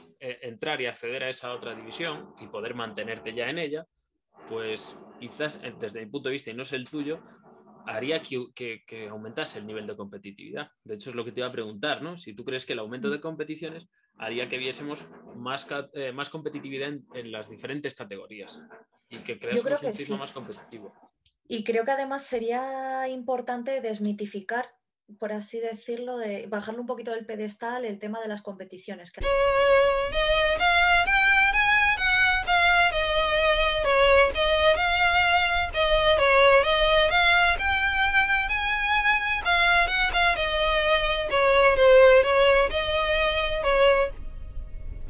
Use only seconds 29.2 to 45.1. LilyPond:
\new Staff \with { instrumentName = "violin" } { \time 4/4 \tempo 4 = 129 cis''2 dis''4 f''4 | g''4 gis''4 fis''4 f''4 | dis''2 cis''4 dis''4 | f''2 dis''4 cis''4 |
dis''4 f''4 g''2 | gis''2 f''4 fis''8 f''8 | dis''2 cis''4 c''4 | cis''4 dis''2 cis''4 | }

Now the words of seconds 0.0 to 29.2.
eh, entrar y acceder a esa otra división y poder mantenerte ya en ella, pues quizás eh, desde mi punto de vista y no es el tuyo, haría que, que- que aumentase el nivel de competitividad. De hecho, es lo que te iba a preguntar, ¿no? Si tú crees que el aumento de competiciones haría que viésemos más, eh, más competitividad en, en las diferentes categorías y que creásemos un ciclo sí. más competitivo. Y creo que además sería importante desmitificar, por así decirlo, de bajarle un poquito del pedestal el tema de las competiciones, que